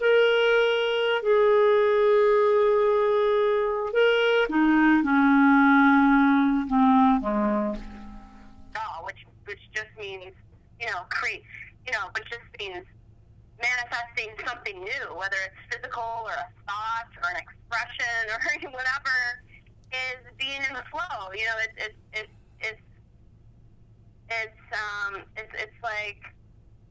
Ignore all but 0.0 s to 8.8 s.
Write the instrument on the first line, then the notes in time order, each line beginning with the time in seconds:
clarinet
0.00 A#4
1.22 G#4
3.93 A#4
4.49 D#4
5.03 C#4
6.67 C4
7.20 G#3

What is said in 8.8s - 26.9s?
all, which which just means you know create you know, which just means manifesting something new, whether it's physical or a thought or an expression or whatever is being in the flow. You know, it's it's it's it's it's um it's it's like